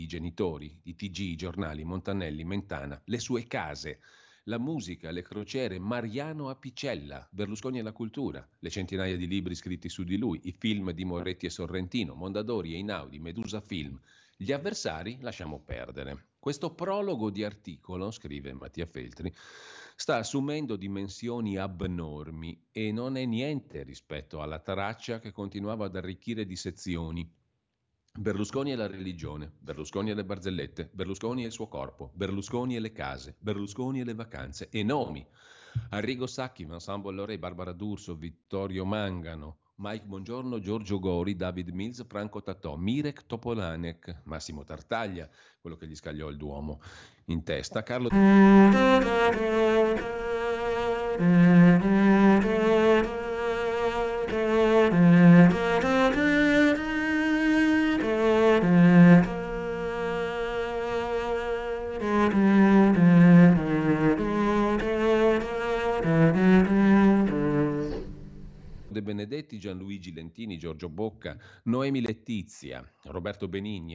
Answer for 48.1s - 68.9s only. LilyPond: \new Staff \with { instrumentName = "cello" } { \time 4/4 \tempo 4 = 97 g4 c'8 ais8 a4 ais4~ | ais4 f4 g4 a4 | ais2 a4 f4 | ais8 c'8 d'4 dis'2 |
a4 f4 ais2~ | ais2~ ais8 gis8 g4 | f4 dis4 gis4 a4 | ais4 e8 fis8 g4 d4 | }